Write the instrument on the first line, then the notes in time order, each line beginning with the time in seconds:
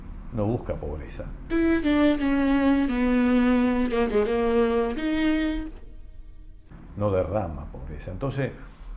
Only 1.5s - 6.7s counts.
viola
1.50 E4
1.83 D4
2.18 C#4
2.88 B3
3.91 A#3
4.10 G#3
4.26 A#3
4.96 D#4